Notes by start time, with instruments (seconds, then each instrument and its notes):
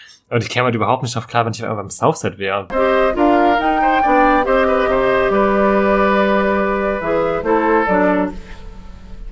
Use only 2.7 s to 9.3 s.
2.70 bassoon C4, clarinet G4, oboe C5, flute D#5
3.12 bassoon D4, clarinet F4, oboe A#4, flute F5
3.58 bassoon D#4, clarinet D#4, flute G5
3.82 oboe C5
4.02 bassoon B3, clarinet D4, oboe D5
4.43 bassoon C4, clarinet G4, oboe C5, flute D#5
4.67 oboe B4
4.86 bassoon C3, oboe C5
5.29 bassoon G3, oboe B4, flute D5
7.00 bassoon E3, clarinet G#4, flute E5
7.42 bassoon A3, clarinet E4, oboe A4, flute C5
7.86 bassoon F#3, clarinet D4, flute D5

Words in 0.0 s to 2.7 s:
Und ich käme halt überhaupt nicht drauf klar, wenn ich einmal beim Southside wäre und